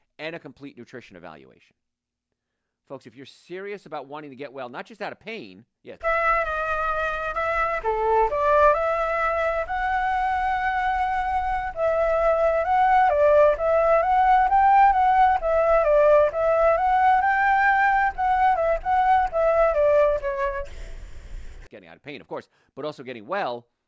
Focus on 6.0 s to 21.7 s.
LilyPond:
\new Staff \with { instrumentName = "flute" } { \time 4/4 \tempo 4 = 131 e''4 dis''2 e''4 | a'4 d''4 e''2 | fis''1~ | fis''8 e''2 fis''4 d''8~ |
d''8 e''4 fis''4 g''4 fis''8~ | fis''8 e''4 d''4 e''4 fis''8~ | fis''8 g''2 fis''4 e''8 | fis''4 e''4 d''4 cis''4 | }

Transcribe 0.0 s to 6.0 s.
and a complete nutrition evaluation. Folks, if you're serious about wanting to get well, not just out of pain, yes,